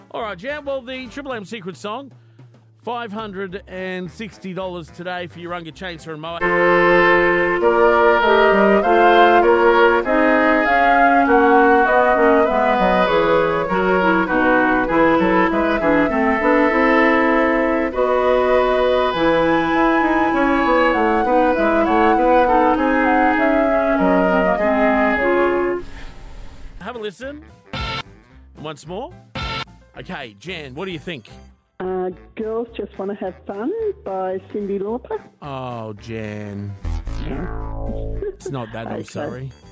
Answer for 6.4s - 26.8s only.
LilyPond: <<
  \new Staff \with { instrumentName = "flute" } { \time 4/4 \tempo 4 = 99 c''2 d''4 dis''4 | f''4 cis''4 dis''4 f''4 | fis''4 dis''4 e''8 dis''8 cis''4~ | cis''4 b'2 e''4~ |
e''2. dis''4~ | dis''4 gis''2. | fis''4 e''8 fis''4. gis''8 fis''8 | e''4 dis''2 cis''4 | }
  \new Staff \with { instrumentName = "oboe" } { \time 4/4 a'2 ais'2 | c''4 ais'4 gis'2 | fis'2 b'2 | ais'4 fis'4 gis'8 a'8 b'8 gis'8 |
a'2. b'4~ | b'2. cis''4~ | cis''8 b'4 cis''8 b'8 a'8 gis'4~ | gis'4 ais'4 gis'2 | }
  \new Staff \with { instrumentName = "clarinet" } { \time 4/4 f'2. g'4 | f'2 dis'4 cis'4~ | cis'4 b8 cis'8 b4 gis'4 | fis'8 e'8 dis'4 e'4. d'8 |
c'8 d'8 e'2 fis'4~ | fis'4 e'2.~ | e'8 dis'8 e'4. dis'4.~ | dis'8 cis'4 c'16 ais16 c'4 f'4 | }
  \new Staff \with { instrumentName = "bassoon" } { \time 4/4 f2 ais4 a8 g8 | a4 ais4 c'4 cis'4 | ais4 b8 ais8 gis8 fis8 e4 | fis4 b,4 e8 fis8 gis8 e8 |
a8 b8 c'2 b4~ | b4 e4 e'8 dis'8 cis'8 b8 | a8 b8 gis8 a8 b4 c'4 | cis'4 fis4 gis4 cis4 | }
>>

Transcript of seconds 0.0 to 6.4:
All right, Jan. Well, the Triple M secret song, $560 today for your Unga Chainsaw and Mower.